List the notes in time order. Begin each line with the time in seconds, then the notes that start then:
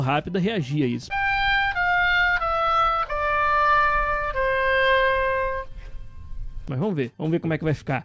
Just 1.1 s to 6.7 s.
1.10 G5
1.75 F5
2.40 E5
3.08 D5
4.33 C5